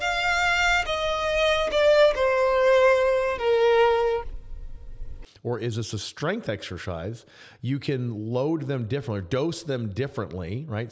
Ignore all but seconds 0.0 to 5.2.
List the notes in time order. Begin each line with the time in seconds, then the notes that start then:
0.00 F5
0.86 D#5
1.71 D5
2.15 C5
3.38 A#4